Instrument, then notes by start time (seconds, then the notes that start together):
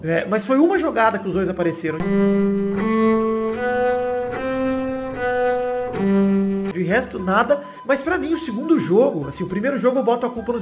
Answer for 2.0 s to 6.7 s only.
double bass
2.00 G3
2.80 A3
3.55 B3
4.36 C4
5.15 B3
5.96 G3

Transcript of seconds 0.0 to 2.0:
É, mas foi uma jogada que os dois apareceram.